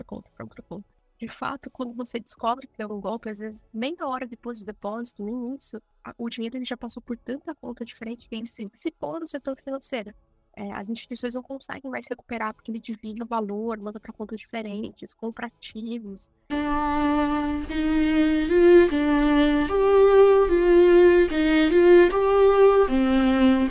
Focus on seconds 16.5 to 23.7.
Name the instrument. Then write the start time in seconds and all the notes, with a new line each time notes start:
viola
16.50 D4
17.69 D#4
18.49 F4
18.90 D4
19.68 G4
20.49 F4
21.30 D#4
21.70 F4
22.10 G4
22.88 C4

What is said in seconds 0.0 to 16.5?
conta, para outra conta. De fato, quando você descobre que é um golpe, às vezes, meia hora depois do depósito, no início, o dinheiro ele já passou por tanta conta diferente que ele se dissipou no setor financeiro. É, as instituições não conseguem mais recuperar porque ele divide o valor, manda para contas diferentes, compra ativos.